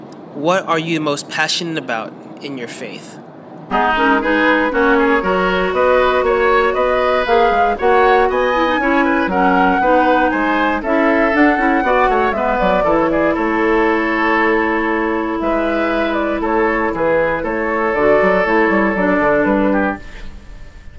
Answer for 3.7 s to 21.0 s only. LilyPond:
<<
  \new Staff \with { instrumentName = "flute" } { \time 4/4 \tempo 4 = 118 gis'8 ais'8 b'4 cis''2 | dis''4 cis''4 dis''4 f''4 | fis''4 gis''2 fis''4~ | fis''4 gis''4 e''4 fis''4~ |
fis''4 e''8 d''8. cis''16 d''8 cis''4~ | cis''2. e''4~ | e''8 d''8 cis''4 b'4 cis''4 | d''4 cis''4 d''4 b'4 | }
  \new Staff \with { instrumentName = "oboe" } { \time 4/4 dis'4 gis'4 fis'8 gis'8 ais'4 | b'4 cis''4 b'2 | cis''4 dis''4 cis''8 b'8 ais'4 | b'4 c''4 a'2 |
d''8 cis''8 b'4 a'8 gis'8 a'4~ | a'2. b'4~ | b'4 a'4 gis'4 a'4~ | a'2.~ a'8 g'8 | }
  \new Staff \with { instrumentName = "clarinet" } { \time 4/4 b8 cis'8 dis'4 cis'4 fis'4~ | fis'2. gis'4 | fis'4. e'16 dis'16 e'4 cis'4 | dis'2 e'4 d'8 e'8 |
fis'4 b4 e'2~ | e'1~ | e'1 | fis'4 e'4 d'2 | }
  \new Staff \with { instrumentName = "bassoon" } { \time 4/4 gis2 ais4 fis4 | b4 ais4 b4 ais8 gis8 | ais4 b4 cis'4 fis4 | b4 gis4 cis'4 d'8 cis'8 |
b8 a8 gis8 fis8 e4 a4~ | a2. gis4~ | gis4 a4 e4 a4 | d8 fis8 a8 g8 fis8 d8 g4 | }
>>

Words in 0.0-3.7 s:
"What are you most passionate about in your faith?"